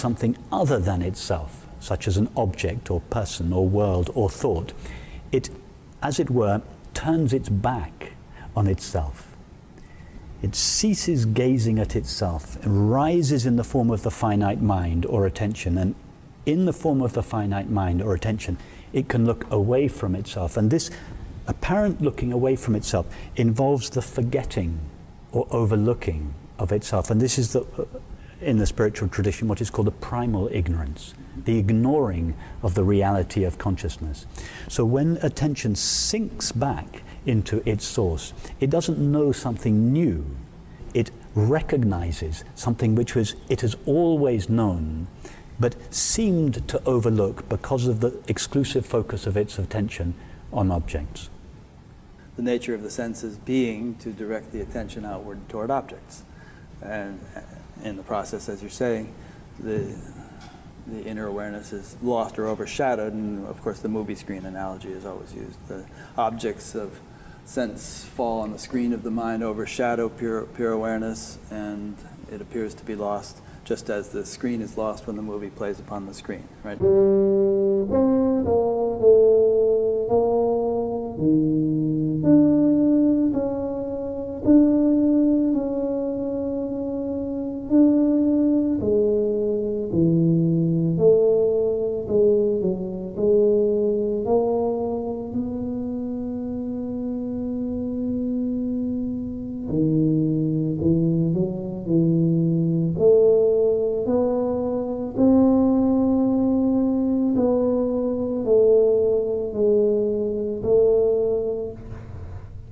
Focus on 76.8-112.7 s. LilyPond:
\new Staff \with { instrumentName = "tuba" } { \time 4/4 \tempo 4 = 55 g4 c'8 ais8 a4 ais4 | dis4 d'4 cis'4 d'4 | cis'2 d'4 gis4 | e4 a4 gis8 fis8 gis4 |
ais4 b2.~ | b4 dis4 e8 fis8 e4 | a4 b4 c'2 | b4 a4 gis4 a4 | }